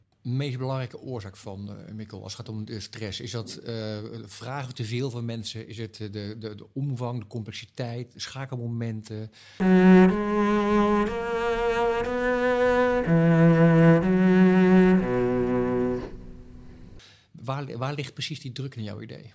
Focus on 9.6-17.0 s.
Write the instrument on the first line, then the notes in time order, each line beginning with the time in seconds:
cello
9.60 F#3
10.09 G#3
11.07 A#3
12.05 B3
13.06 E3
14.01 F#3
15.00 B2